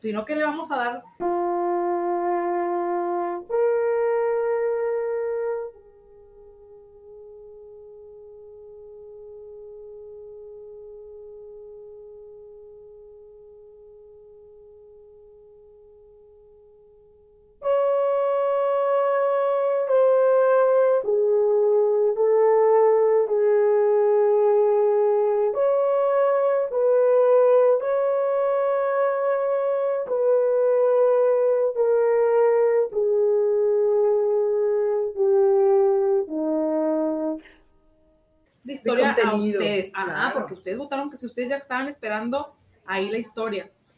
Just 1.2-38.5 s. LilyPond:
\new Staff \with { instrumentName = "horn" } { \time 4/4 \tempo 4 = 53 f'2 ais'2 | gis'1~ | gis'1~ | gis'2~ gis'8 cis''4.~ |
cis''8 c''4 gis'4 a'4 gis'8~ | gis'4. cis''4 b'4 cis''8~ | cis''4. b'4. ais'4 | gis'2 g'4 dis'4 | }